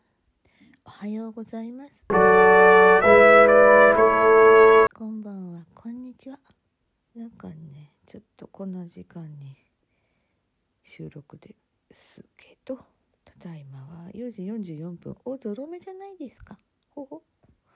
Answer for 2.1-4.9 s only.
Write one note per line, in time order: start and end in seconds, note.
2.10 3.03 F#3
2.10 3.03 F#4
2.10 3.02 A4
2.10 3.01 D5
3.01 3.95 G#3
3.01 4.87 E4
3.01 3.95 B4
3.01 3.47 E5
3.47 3.93 D5
3.95 4.87 A3
3.95 4.87 A4
3.95 4.87 C#5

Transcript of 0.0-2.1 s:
おはようございます。